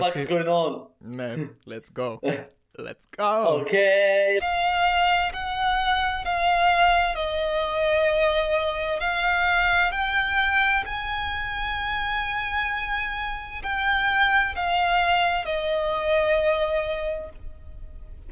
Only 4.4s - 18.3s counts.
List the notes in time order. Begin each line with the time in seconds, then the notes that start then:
4.40 F5
5.33 F#5
6.24 F5
7.15 D#5
8.99 F5
9.91 G5
10.85 G#5
13.62 G5
14.55 F5
15.45 D#5